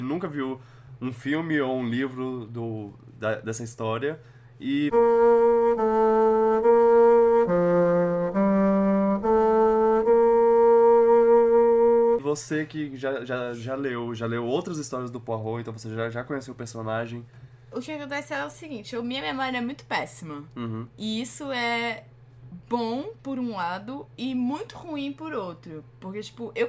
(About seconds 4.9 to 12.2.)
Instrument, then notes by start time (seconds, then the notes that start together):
bassoon
4.91 A#3
5.76 A3
6.61 A#3
7.46 F3
8.33 G3
9.22 A3
10.04 A#3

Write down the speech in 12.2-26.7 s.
você que já, já, já leu, já leu outras histórias do Poirot, então você já, já conheceu o personagem. O que acontece é o seguinte, eu, minha memória é muito péssima. Uhum. E isso é bom por um lado e muito ruim por outro. Porque, tipo, eu